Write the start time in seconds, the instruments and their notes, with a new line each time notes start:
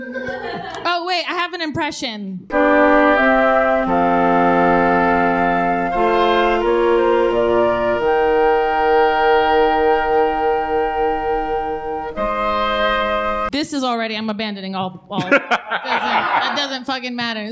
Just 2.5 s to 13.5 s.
2.50 bassoon B3, clarinet D4, oboe G4, flute D5
3.16 clarinet C4, bassoon C4, flute E5
3.85 bassoon F3, oboe A4, flute F5
5.90 bassoon A3, clarinet F4, oboe C5
6.59 bassoon A#3, oboe A#4, flute C#5
6.97 flute C5
7.30 bassoon A#2, flute D5
7.99 bassoon D#3, clarinet D#4, flute G5
12.14 bassoon G#3, oboe C5, flute D#5